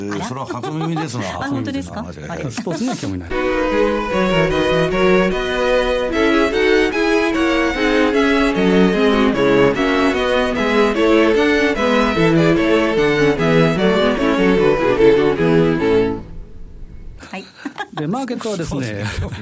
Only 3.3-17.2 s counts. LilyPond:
<<
  \new Staff \with { instrumentName = "violin" } { \time 4/4 \tempo 4 = 149 b'2 cis''4 dis''4 | cis''4 dis''2 e''4 | fis''4 gis''4 fis''2 | e''4 dis''2 cis''4 |
e''4 dis''4 e''4 cis''4 | fis''4 e''4. d''8 cis''4 | fis''4 e''4 d''4 cis''4 | b'4 a'8 fis'8 gis'4 a'4 | }
  \new Staff \with { instrumentName = "violin" } { \time 4/4 fis'4 gis'8 b'4 ais'8 b'4 | ais'4 b'2 a'8 gis'8 | a'4 gis'4 cis''4 gis'4~ | gis'4 a'4 gis'8 fis'8 e'4 |
fis'2 gis'4 a'4~ | a'4 b'4 a'8 gis'8 a'4~ | a'4 gis'4 fis'4 e'8 a'8~ | a'8 gis'8 a'4 e'2 | }
  \new Staff \with { instrumentName = "viola" } { \time 4/4 dis'2 fis'2~ | fis'2. e'4 | fis'4 e'2 dis'4 | cis'2 c'4 gis4 |
cis'4 b2 e'4 | d'8 cis'8 b4 e'2 | d'8 cis'8 b4 a8 b8 cis'4 | fis'8 e'16 d'16 e'8 d'16 cis'16 b4 cis'4 | }
  \new Staff \with { instrumentName = "cello" } { \time 4/4 b8 ais8 gis4 fis8 e8 dis8 e8 | fis4 b2 cis'4 | dis'4 e'4 ais4 c'4 | cis'4 fis4 gis4 cis4 |
ais4 b4 gis4 a4 | d'4 gis4 e4 a4 | d4 e4 fis8 gis8 a8 fis8 | d8 b,8 cis8 d8 e4 a,4 | }
>>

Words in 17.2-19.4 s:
はい。で、マーケットはですね、